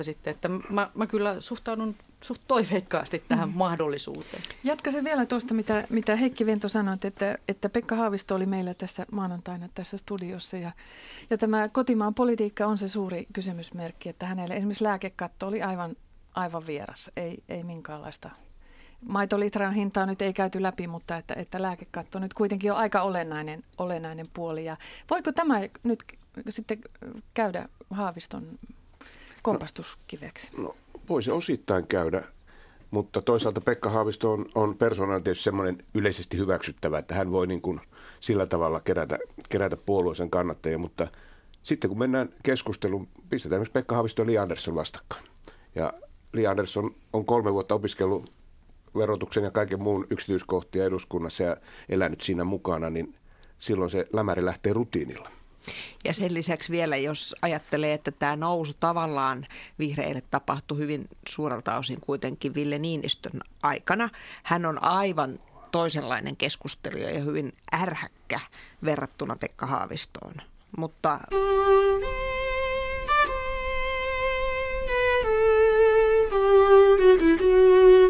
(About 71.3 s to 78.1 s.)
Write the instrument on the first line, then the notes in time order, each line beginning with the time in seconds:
viola
71.31 G4
72.02 C5
73.08 D5
73.27 C5
74.87 B4
75.23 A4
76.30 G4
76.98 F#4
77.20 E4
77.39 F#4